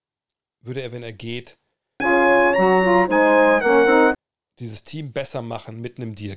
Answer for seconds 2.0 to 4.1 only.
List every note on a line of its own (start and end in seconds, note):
2.00 2.54 C#3
2.00 2.54 F4
2.00 3.07 C#5
2.00 2.53 G#5
2.53 3.08 F#3
2.53 2.82 F#4
2.53 3.07 A#5
2.82 3.06 F4
3.06 3.62 G#3
3.06 3.60 D#4
3.06 3.60 C5
3.06 3.60 G#5
3.60 3.85 A#3
3.60 3.87 C#4
3.60 4.14 A#4
3.60 4.14 F#5
3.85 4.12 C4
3.85 4.14 D#4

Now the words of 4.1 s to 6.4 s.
dieses Team besser machen mit einem Deal.